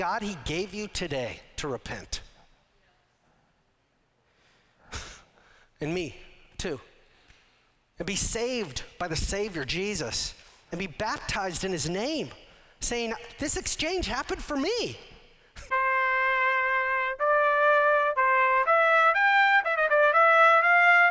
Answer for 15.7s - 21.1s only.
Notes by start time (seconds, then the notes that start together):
15.70 C5
17.19 D5
18.16 C5
18.66 E5
19.14 G5
19.64 E5
19.76 D#5
19.89 D5
20.13 E5
20.62 F5